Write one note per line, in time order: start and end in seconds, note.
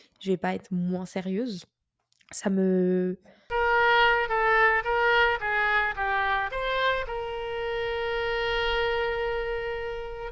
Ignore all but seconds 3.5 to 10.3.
3.50 4.28 A#4
4.28 4.83 A4
4.84 5.38 A#4
5.40 5.94 G#4
5.95 6.50 G4
6.50 7.05 C5
7.07 10.32 A#4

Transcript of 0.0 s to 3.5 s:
je vais pas être moins sérieuse. Ça me